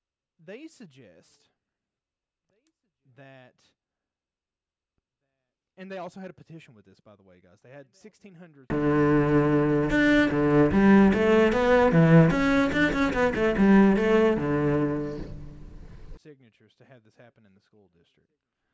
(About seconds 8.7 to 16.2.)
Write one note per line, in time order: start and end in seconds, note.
8.70 9.90 D3
9.90 10.30 D4
10.31 10.71 D3
10.72 11.12 G3
11.13 11.52 A3
11.52 11.92 B3
11.92 12.30 E3
12.30 12.70 C#4
12.72 12.92 D4
12.93 13.13 C#4
13.13 13.33 B3
13.35 13.55 A3
13.57 13.96 G3
13.96 14.36 A3
14.37 15.17 D3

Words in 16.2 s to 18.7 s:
signatures to have this happen in the school district